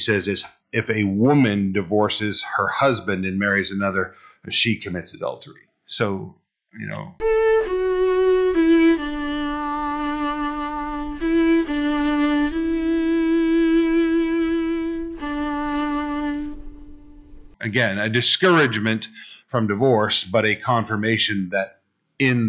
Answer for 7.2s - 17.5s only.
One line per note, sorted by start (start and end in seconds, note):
7.20 7.64 A4
7.66 8.54 F#4
8.54 8.97 E4
8.97 11.19 D4
11.20 11.65 E4
11.67 12.51 D4
12.51 15.18 E4
15.20 16.54 D4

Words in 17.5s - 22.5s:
again, a discouragement from divorce, but a confirmation that in